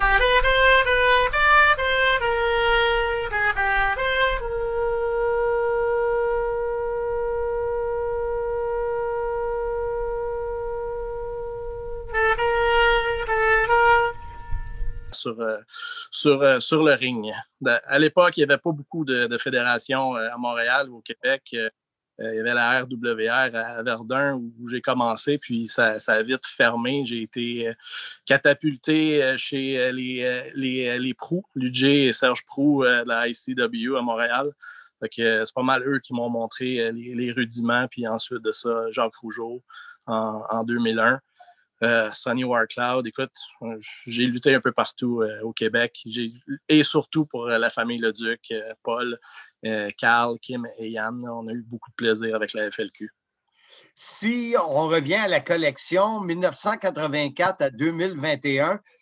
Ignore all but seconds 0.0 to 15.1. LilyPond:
\new Staff \with { instrumentName = "oboe" } { \time 4/4 \tempo 4 = 136 g'8 b'8 c''4 b'4 d''4 | c''4 ais'2~ ais'8 gis'8 | g'4 c''4 ais'2~ | ais'1~ |
ais'1~ | ais'1~ | ais'2.~ ais'8 a'8 | ais'2 a'4 ais'4 | }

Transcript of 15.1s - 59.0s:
sur, euh, sur, euh, sur le ring. À l'époque, il n'y avait pas beaucoup de, fédérations à Montréal ou au Québec. Euh, il y avait la RWR à Verdun où, j'ai commencé, puis ça, ça a vite fermé. J'ai été euh, catapulté euh, chez les, les, les Prou, l'UJ et Serge Prou euh, de la ICW à Montréal. C'est pas mal eux qui m'ont montré les, rudiments, puis ensuite de ça, Jacques Rougeau en, en 2001. Euh, Sonny Warcloud, écoute, j'ai lutté un peu partout au Québec et surtout pour la famille Leduc, euh, Paul, Carl, Kim et Yann. On a eu beaucoup de plaisir avec la FLQ. Si on revient à la collection 1984 à 2021,